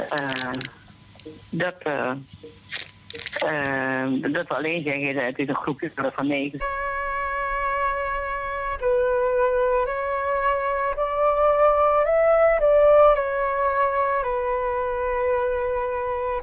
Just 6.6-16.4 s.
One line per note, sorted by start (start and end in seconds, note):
6.60 8.78 C#5
8.80 9.85 B4
9.85 10.94 C#5
10.95 12.04 D5
12.04 12.59 E5
12.60 13.15 D5
13.15 14.23 C#5
14.23 16.41 B4